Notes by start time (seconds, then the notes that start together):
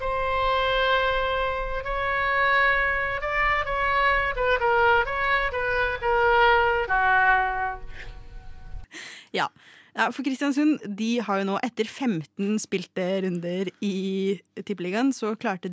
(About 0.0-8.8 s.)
0.00 C5
1.84 C#5
3.21 D5
3.65 C#5
4.36 B4
4.59 A#4
5.05 C#5
5.52 B4
6.01 A#4
6.87 F#4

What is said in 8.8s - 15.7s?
Ja. Ja, for Kristiansund de har jo nå, etter 15 spilte runder i Tippeligaen, så klarte